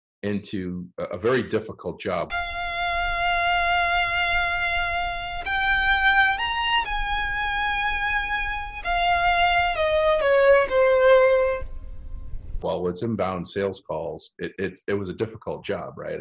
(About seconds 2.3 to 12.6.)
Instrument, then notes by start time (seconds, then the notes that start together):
violin
2.30 F5
5.45 G5
6.38 A#5
6.85 G#5
8.84 F5
9.75 D#5
10.20 C#5
10.69 C5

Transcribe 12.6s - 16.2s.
While it's inbound sales calls, it, it, it was a difficult job, right?